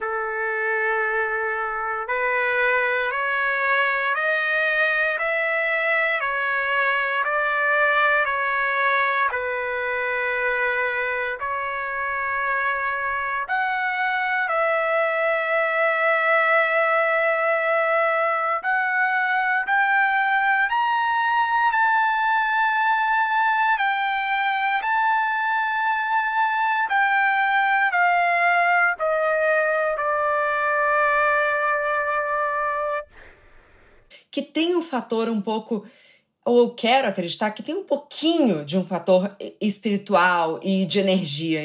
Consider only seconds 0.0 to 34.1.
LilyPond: \new Staff \with { instrumentName = "trumpet" } { \time 4/4 \tempo 4 = 58 a'2 b'4 cis''4 | dis''4 e''4 cis''4 d''4 | cis''4 b'2 cis''4~ | cis''4 fis''4 e''2~ |
e''2 fis''4 g''4 | ais''4 a''2 g''4 | a''2 g''4 f''4 | dis''4 d''2. | }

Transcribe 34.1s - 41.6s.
que tem um fator um pouco ou eu quero acreditar que tem um pouquinho de um fator espiritual e de energia.